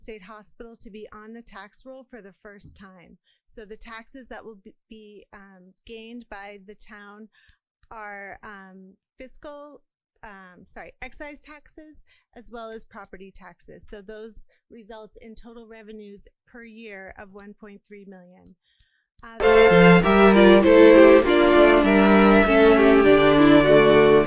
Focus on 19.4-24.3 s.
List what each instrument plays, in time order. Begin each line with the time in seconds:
19.40 cello A3, viola A4, violin C5 F5
19.70 cello F3
20.01 cello G3, viola G4, violin A#4 E5
20.34 viola F4, violin D5
20.61 cello A3, viola E4, violin A4 C5
20.95 violin G4
21.22 cello A#3, viola D4, violin F4 D5
21.55 cello A3
21.83 cello G3, violin A#4 E5
22.44 cello A3, viola C#4, violin A4
22.76 violin G4
23.04 cello D3, viola D4, violin D5
23.37 violin E4
23.63 viola A3, violin F#4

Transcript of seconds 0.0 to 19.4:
State Hospital to be on the tax roll for the first time. So the taxes that will be, be um, gained by the town are um, fiscal, um, sorry, excise taxes as well as property taxes. So those result in total revenues per year of 1.3 million. Uh,